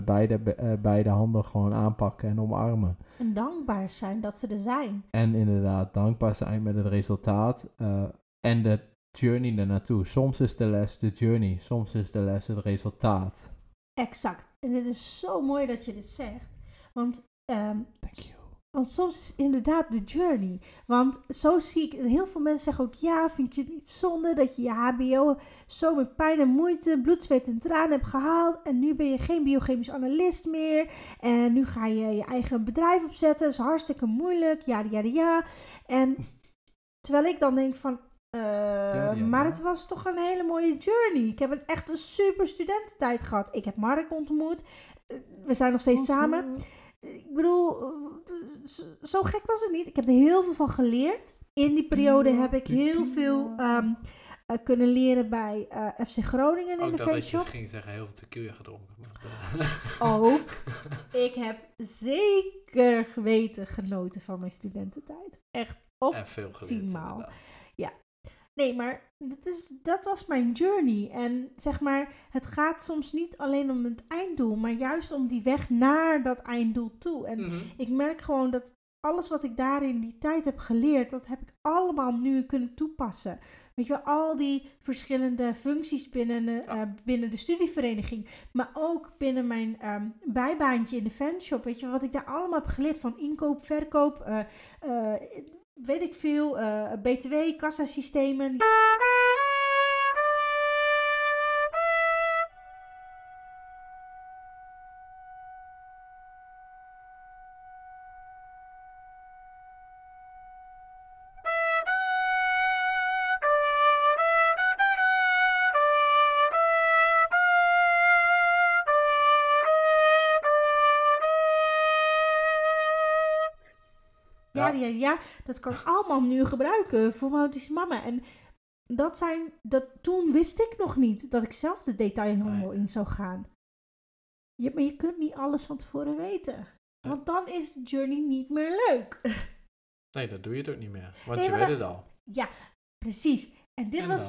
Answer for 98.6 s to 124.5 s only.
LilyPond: \new Staff \with { instrumentName = "trumpet" } { \time 4/4 \tempo 4 = 77 a'8 b'8 cis''4 d''2 | e''4 fis''2.~ | fis''1~ | fis''1~ |
fis''8 e''8 fis''2 d''4 | e''8 fis''16 g''16 fis''4 d''4 e''4 | f''2 d''4 dis''4 | d''4 dis''2. | }